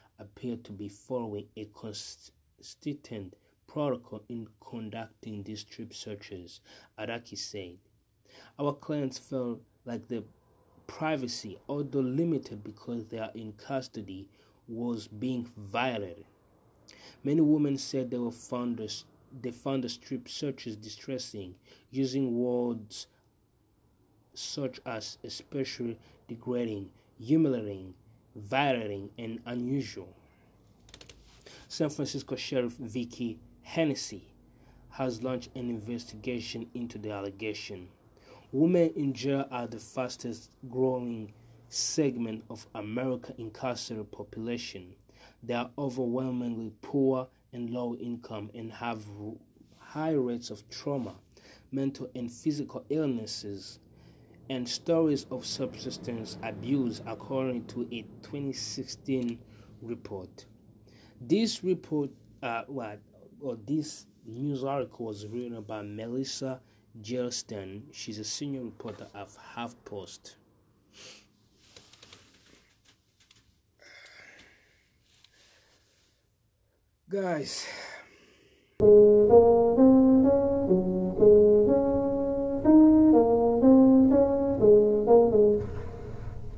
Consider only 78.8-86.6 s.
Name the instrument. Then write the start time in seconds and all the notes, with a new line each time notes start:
tuba
78.80 G#3
79.29 A#3
79.76 C4
80.23 C#4
80.67 F#3
81.18 G#3
81.66 C#4
82.64 D#4
83.13 A#3
83.61 C4
84.10 C#4
84.60 G#3
85.07 A#3
85.31 G#3